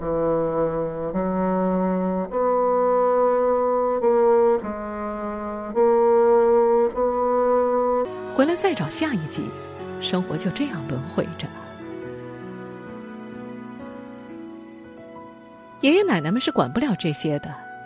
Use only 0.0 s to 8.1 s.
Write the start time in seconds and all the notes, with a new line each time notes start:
0.00 E3
1.12 F#3
2.30 B3
4.00 A#3
4.63 G#3
5.73 A#3
6.94 B3